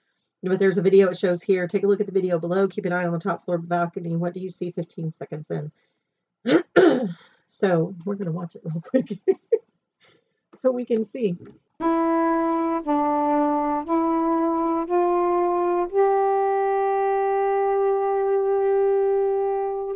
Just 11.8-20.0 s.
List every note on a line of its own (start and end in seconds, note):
11.80 12.81 E4
12.83 13.84 D4
13.84 14.85 E4
14.85 15.87 F4
15.89 19.95 G4